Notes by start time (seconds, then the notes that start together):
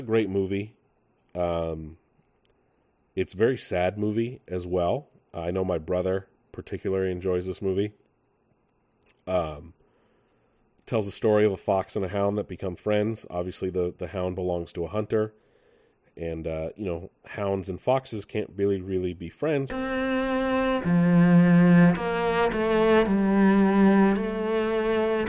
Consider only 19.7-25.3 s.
19.70 C4
20.84 F3
21.95 A#3
22.52 A3
23.05 G3
24.15 A3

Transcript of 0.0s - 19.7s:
great movie. Um, it's a very sad movie as well. I know my brother particularly enjoys this movie. Um, tells a story of a fox and a hound that become friends. Obviously, the, the hound belongs to a hunter and uh, you know hounds and foxes can't really really be friends